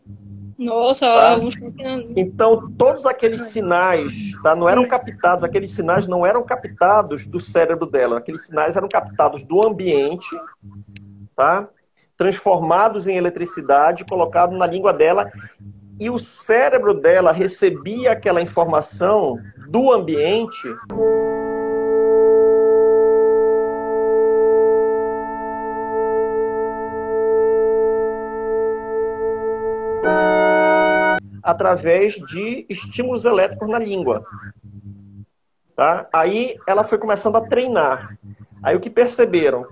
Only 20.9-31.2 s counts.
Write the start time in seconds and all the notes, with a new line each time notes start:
20.90 A3 C#4 A4 E5
30.02 F#3 D#4 F#5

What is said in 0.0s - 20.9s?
Nossa, Tá? Então, todos aqueles sinais tá, não eram captados, aqueles sinais não eram captados do cérebro dela, aqueles sinais eram captados do ambiente, tá? transformados em eletricidade, colocados na língua dela, e o cérebro dela recebia aquela informação do ambiente